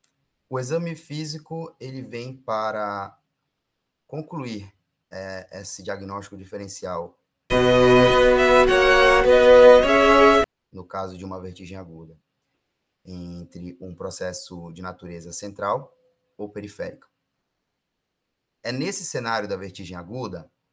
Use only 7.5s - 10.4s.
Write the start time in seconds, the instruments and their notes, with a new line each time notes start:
7.50 cello B2, viola F#4, violin B4 D#5
8.09 cello B3
8.37 violin E5
8.66 cello A#3, violin C#5 F#5
9.24 cello B3, violin B4 D#5
9.81 cello C#4, viola G#4, violin C#5 E5